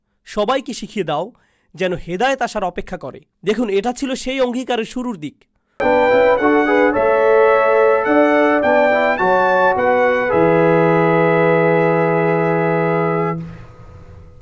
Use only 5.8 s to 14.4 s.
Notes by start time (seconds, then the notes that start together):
5.80 B3 D4 B4 G5
6.09 C#4 E4
6.37 D4 F#4 A4 F#5
6.65 G#4 B4
6.92 A3 A4 C#5 E5
8.04 D4 D5 F#5
8.62 B3 D4 G5
8.91 E4
9.17 F#3 F#4 C#5 A5
9.75 B3 B4 F#5
10.28 E3 G#4 E5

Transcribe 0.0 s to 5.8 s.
সবাইকে শিখিয়ে দাও যেন হেদায়েত আসার অপেক্ষা করে। দেখুন, এটা ছিল সেই অঙ্গীকারের শুরুর দিক।